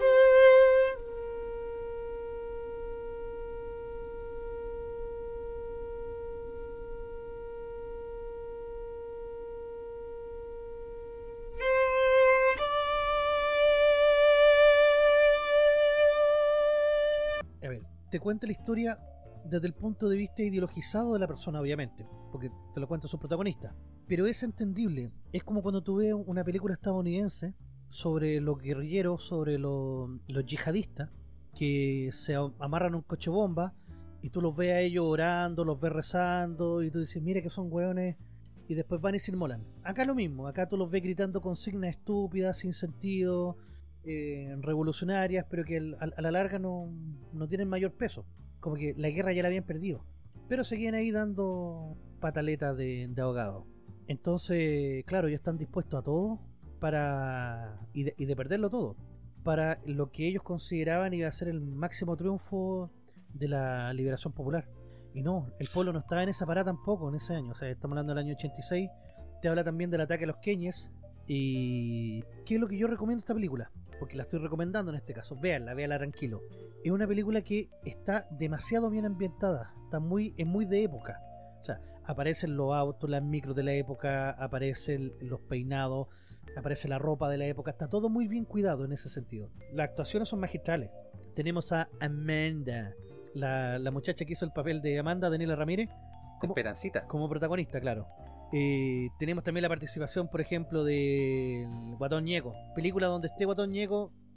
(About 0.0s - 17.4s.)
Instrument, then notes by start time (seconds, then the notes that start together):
violin
0.00 C5
0.95 A#4
11.60 C5
12.58 D5